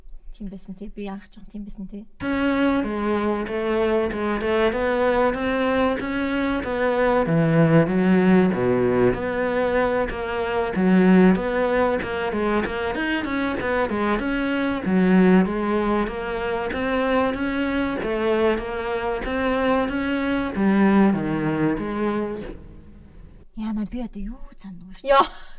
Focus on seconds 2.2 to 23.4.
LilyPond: \new Staff \with { instrumentName = "cello" } { \time 4/4 \tempo 4 = 95 cis'4 gis4 a4 gis8 a8 | b4 c'4 cis'4 b4 | e4 fis4 b,4 b4~ | b8 ais4 fis4 b4 ais8 |
gis8 ais8 dis'8 cis'8 b8 gis8 cis'4 | fis4 gis4 ais4 c'4 | cis'4 a4 ais4 c'4 | cis'4 g4 dis4 gis4 | }